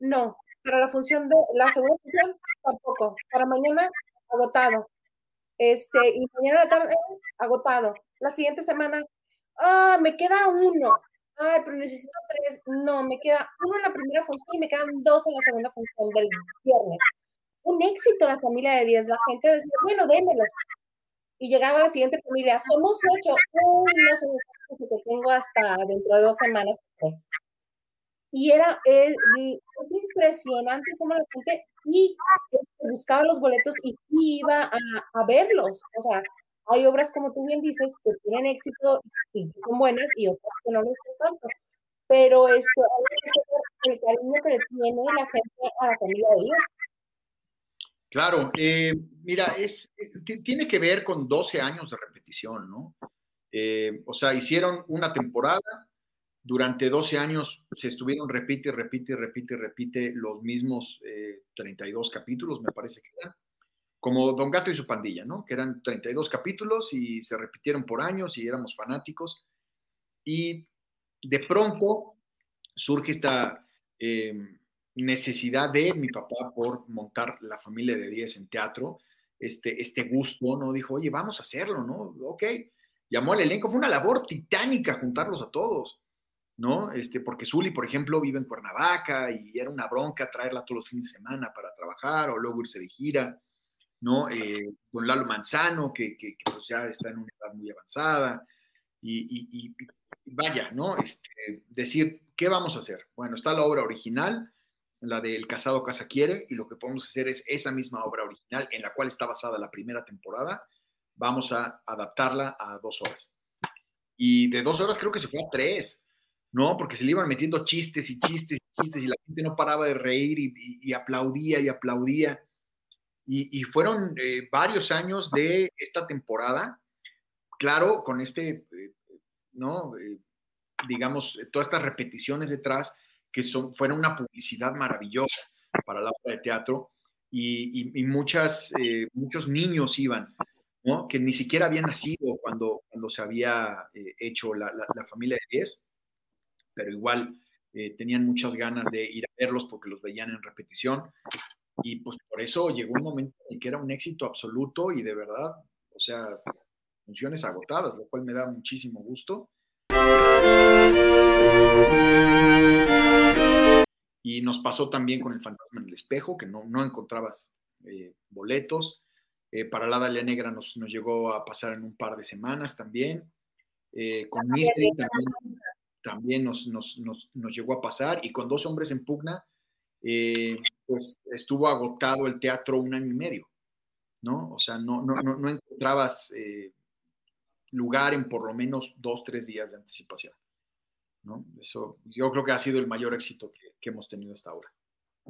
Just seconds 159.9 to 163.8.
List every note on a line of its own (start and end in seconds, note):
159.90 160.18 C4
159.90 160.39 G4
159.90 160.90 C5
159.90 160.41 E5
160.18 160.43 A#3
160.39 160.90 A3
160.39 161.87 F4
160.39 160.91 F5
160.90 161.39 A#3
160.90 163.61 A#4
160.90 161.90 D5
161.42 161.88 A#2
161.88 162.86 D#3
161.88 162.87 D#4
161.88 162.86 G5
162.86 163.35 A#3
162.86 163.33 D4
162.86 163.35 F5
163.33 163.84 C4
163.33 163.82 D#4
163.33 163.84 D#5
163.64 163.84 A4